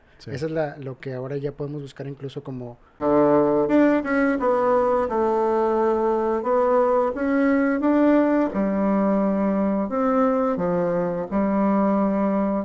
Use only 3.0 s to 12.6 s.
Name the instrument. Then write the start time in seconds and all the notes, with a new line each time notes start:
bassoon
3.00 D3
3.67 D4
4.03 C#4
4.39 B3
5.08 A3
6.42 B3
7.14 C#4
7.80 D4
8.53 G3
9.89 C4
10.56 F3
11.30 G3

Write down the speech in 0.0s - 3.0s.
Eso es la, lo que ahora ya podemos buscar incluso como